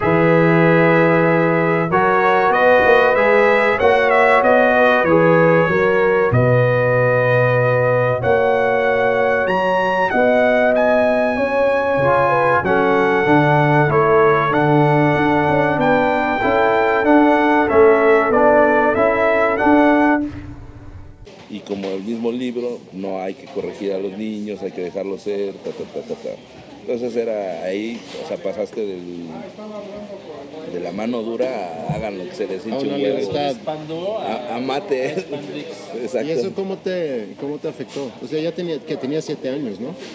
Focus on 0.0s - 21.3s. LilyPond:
<<
  \new Staff \with { instrumentName = "trumpet" } { \time 4/4 \tempo 4 = 95 e''2. cis''4 | dis''4 e''4 fis''8 e''8 dis''4 | cis''2 dis''2~ | dis''4 fis''2 ais''4 |
fis''4 gis''2. | fis''2 cis''4 fis''4~ | fis''4 g''2 fis''4 | e''4 d''4 e''4 fis''4 | }
  \new Staff \with { instrumentName = "horn" } { \time 4/4 b'2. ais'4 | b'2 cis''4. b'8~ | b'4 ais'4 b'2~ | b'4 cis''2. |
dis''2 cis''4. b'8 | a'1~ | a'4 b'4 a'2~ | a'1 | }
  \new Staff \with { instrumentName = "trombone" } { \time 4/4 gis'2. fis'4~ | fis'4 gis'4 fis'2 | gis'4 fis'2.~ | fis'1~ |
fis'2. f'4 | cis'4 d'4 e'4 d'4~ | d'2 e'4 d'4 | cis'4 d'4 e'4 d'4 | }
  \new Staff \with { instrumentName = "tuba" } { \time 4/4 e2. fis4 | b8 ais8 gis4 ais4 b4 | e4 fis4 b,2~ | b,4 ais2 fis4 |
b2 cis'4 cis4 | fis4 d4 a4 d4 | d'8 cis'8 b4 cis'4 d'4 | a4 b4 cis'4 d'4 | }
>>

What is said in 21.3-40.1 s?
Y como el mismo libro, no hay que corregir a los niños, hay que dejarlos ser, ta, ta, ta, ta, ta. Entonces era ahí, o sea, pasaste del, de la mano dura a hagan lo que se les hinche una un huevo. libertad. Expandó a, A, a mate. Exacto. ¿Y eso cómo te, cómo te afectó? O sea, ya tenía, que tenía siete años, ¿no?